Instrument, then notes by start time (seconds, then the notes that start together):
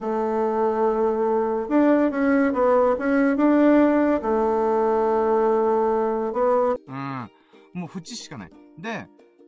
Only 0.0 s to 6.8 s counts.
bassoon
0.00 A3
1.68 D4
2.10 C#4
2.53 B3
2.98 C#4
3.36 D4
4.22 A3
6.33 B3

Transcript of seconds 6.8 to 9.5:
うん。もう縁しかない。で、